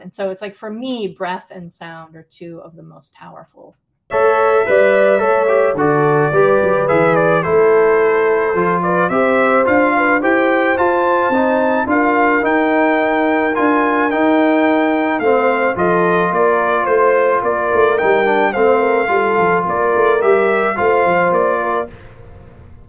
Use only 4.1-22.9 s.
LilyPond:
<<
  \new Staff \with { instrumentName = "trumpet" } { \time 4/4 \tempo 4 = 108 e''2. d''4~ | d''4 e''8 d''8 c''2~ | c''8 d''8 e''4 f''4 g''4 | a''2 f''4 g''4~ |
g''4 gis''4 g''2 | f''4 dis''4 d''4 c''4 | d''4 g''4 f''2 | d''4 e''4 f''4 d''4 | }
  \new Staff \with { instrumentName = "horn" } { \time 4/4 cis''4 d''4 cis''4 a'4 | b'2 a'2~ | a'8 b'8 c''4. b'8 c''4~ | c''2 ais'2~ |
ais'1 | c''4 a'4 ais'4 c''4 | ais'2 c''8 ais'8 a'4 | ais'2 c''4. ais'8 | }
  \new Staff \with { instrumentName = "trombone" } { \time 4/4 a'4 b'4 a'8 g'8 fis'4 | g'4 gis'4 e'2 | f'4 g'4 f'4 g'4 | f'4 dis'4 f'4 dis'4~ |
dis'4 f'4 dis'2 | c'4 f'2.~ | f'4 dis'8 d'8 c'4 f'4~ | f'4 g'4 f'2 | }
  \new Staff \with { instrumentName = "tuba" } { \time 4/4 a4 g4 a4 d4 | g8 fis8 e4 a2 | f4 c'4 d'4 e'4 | f'4 c'4 d'4 dis'4~ |
dis'4 d'4 dis'2 | a4 f4 ais4 a4 | ais8 a8 g4 a4 g8 f8 | ais8 a8 g4 a8 f8 ais4 | }
>>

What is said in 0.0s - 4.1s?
And so it's like for me breath and sound are two of the most powerful